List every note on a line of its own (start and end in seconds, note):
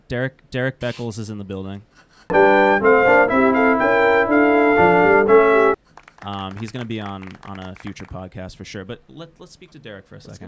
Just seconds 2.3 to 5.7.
2.30 2.81 G3
2.30 2.80 D4
2.30 2.79 B4
2.30 2.82 G5
2.80 3.05 A3
2.80 3.04 C4
2.80 3.31 C5
2.80 3.28 F5
3.06 3.30 A#3
3.06 3.27 D4
3.27 3.79 C4
3.27 4.75 E4
3.27 3.54 G4
3.27 3.53 E5
3.53 3.79 A4
3.53 3.78 F5
3.79 4.27 C#4
3.79 4.28 A#4
3.79 4.28 G5
4.27 4.76 D4
4.27 5.51 A4
4.27 5.27 F5
4.76 5.02 F3
4.76 5.25 D4
5.03 5.27 G3
5.27 5.74 A3
5.27 5.74 C#4
5.27 5.74 E5
5.52 5.74 G4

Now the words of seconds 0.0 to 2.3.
Derek Derek Beckles is in the building.